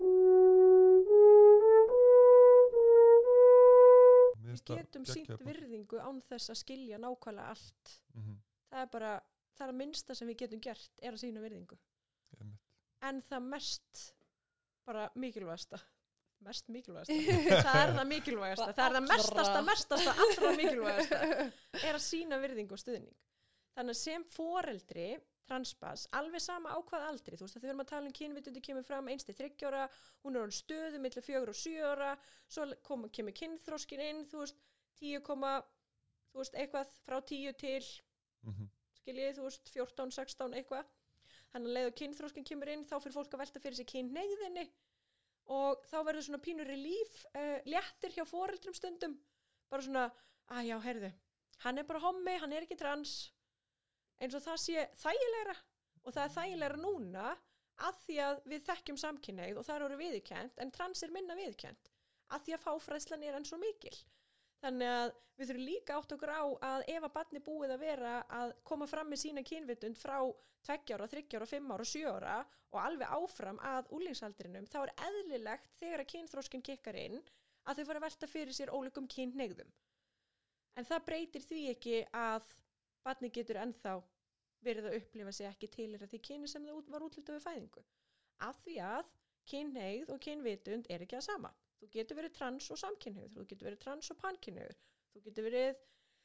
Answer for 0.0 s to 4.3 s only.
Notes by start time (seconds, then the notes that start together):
0.00 F#4
1.05 G#4
1.60 A4
1.88 B4
2.72 A#4
3.23 B4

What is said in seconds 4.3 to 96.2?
Mér við finnst það getum geggjað sínt bara. virðingu án þess að skilja nákvæmlega allt. Mhm, það er bara, það er að minnsta sem við getum gert er að sína virðingu. Einmitt. en það mest bara mikilvægasta mest mikilvægasta, það er það mikilvægasta. Það er það mestasta, mestasta, allra mikilvægasta er að sína virðingu og stuðning. Þannig að sem foreldri transpass, alveg sama á hvað aldri þú veist að þau erum að tala um kynvitundi kemur fram einstið þryggjóra, hún er á stöðu millir fjögur og sjö ára, svo kom, kemur kynþróskin inn, þú veist 10, þú veist eitthvað frá 10 til Mhm. skiljið, þú veist, 14, 16, eitthvað. Þannig að leið og kynþróskin kemur inn, þá fyrir fólk að velta fyrir sig kynneigðinni og þá verður svona pínur í líf, uh, léttir hjá foreldrum stundum. Bara svona, að já, heyrðu, hann er bara hommi, hann er ekki trans, eins og það sé þægilegra og það er þægilegra núna að því að við þekkjum samkynneigð og það eru viðkjent, en trans er minna viðkjent, að því að fáfræðslan er enn svo mikil. Þannig að við þurfum líka átt okkur á að ef að barni búið að vera að koma fram með sína kynvitund frá 2 ára, 3 ára, 5 ára, 7 ára og alveg áfram að úlingsaldrinum, þá er eðlilegt þegar að kynþróskin kikkar inn að þau fara að velta fyrir sér ólíkum kynneigðum. En það breytir því ekki að barni getur ennþá verið að upplifa sig ekki til því kyni sem það var útlitað við fæðingu. Af því að kynneigð og kynvitund er ekki að sama. Þú getur verið trans og samkynneigð, þú getur verið trans og pankynneigð, þú getur verið,